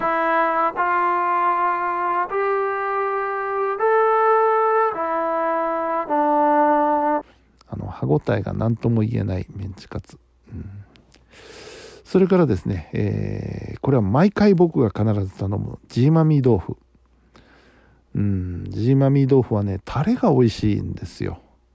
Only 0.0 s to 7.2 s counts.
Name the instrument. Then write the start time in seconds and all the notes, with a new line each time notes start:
trombone
0.00 E4
0.76 F4
2.30 G4
3.78 A4
4.94 E4
6.07 D4